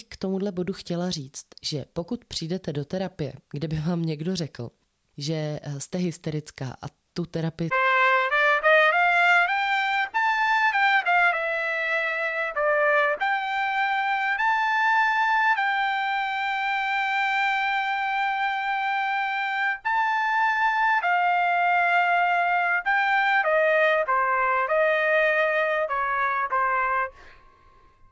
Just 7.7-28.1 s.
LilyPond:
\new Staff \with { instrumentName = "trumpet" } { \time 4/4 \tempo 4 = 99 c''4 d''8 dis''8 f''4 g''4 | a''4 g''8 f''8 e''2 | d''4 g''2 a''4~ | a''4 g''2.~ |
g''1 | a''2 f''2~ | f''4 g''4 dis''4 c''4 | dis''2 cis''4 c''4 | }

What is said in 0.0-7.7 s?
k tomuhle bodu chtěla říct, že pokud přijdete do terapie, kde by vám někdo řekl, že jste hysterická a tu terapii